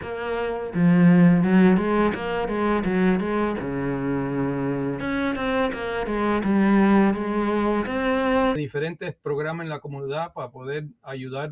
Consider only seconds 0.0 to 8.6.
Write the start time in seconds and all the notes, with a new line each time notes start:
0.02 A#3
0.74 F3
1.43 F#3
1.77 G#3
2.14 A#3
2.48 G#3
2.84 F#3
3.20 G#3
3.60 C#3
4.99 C#4
5.35 C4
5.73 A#3
6.06 G#3
6.44 G3
7.14 G#3
7.86 C4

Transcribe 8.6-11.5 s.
diferentes programas en la comunidad para poder ayudar